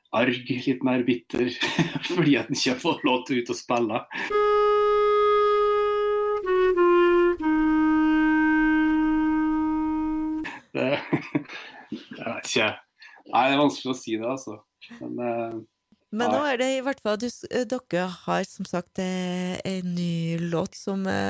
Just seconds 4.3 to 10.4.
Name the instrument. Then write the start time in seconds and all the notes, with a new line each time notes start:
clarinet
4.30 G#4
6.43 F#4
6.73 F4
7.39 D#4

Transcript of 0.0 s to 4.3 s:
arg, litt mer bitter fordi at en ikke får lov til å ut og spille.